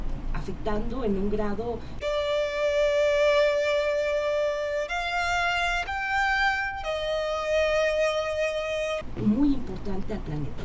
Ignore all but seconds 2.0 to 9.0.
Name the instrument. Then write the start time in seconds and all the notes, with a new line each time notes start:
violin
2.01 D5
4.88 F5
5.86 G5
6.83 D#5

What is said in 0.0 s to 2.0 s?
afectando en un grado